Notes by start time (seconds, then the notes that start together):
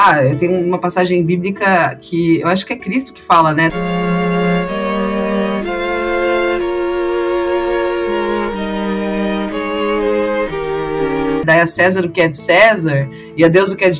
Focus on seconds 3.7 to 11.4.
3.70 F3 G#3 C#5 F5
4.67 G3 A#3 D#5
5.61 A3 F4 C5 F5
6.59 A#3 A#4 C#5
8.05 G#3
8.51 G3 D#4 D#5
9.50 G#3 G#4 C#5
10.00 C5
10.49 D#3 G4 A#4
10.98 C#4